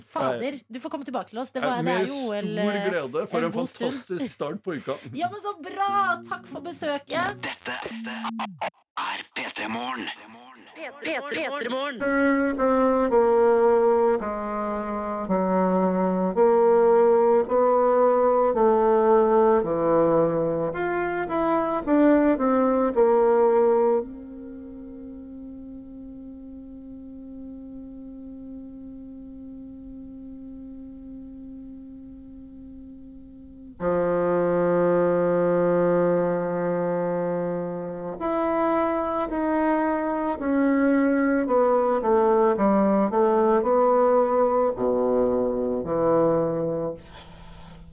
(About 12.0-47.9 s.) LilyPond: \new Staff \with { instrumentName = "bassoon" } { \time 4/4 \tempo 4 = 55 cis'8 c'8 ais4 gis4 fis4 | ais4 b4 a4 e4 | f'8 e'8 d'8 c'8 ais4 c'4~ | c'1~ |
c'1 | f1 | e'4 dis'4 cis'4 b8 a8 | g8 a8 b4 b,4 e4 | }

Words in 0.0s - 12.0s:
Fader, du får komme tilbake til oss. Det, var, det Med er jo OL stor eh, glede for en en stund. fantastisk start på uka. Ja, men så bra! Takk for besøket. Dette er P3 Morgen. P3morgen.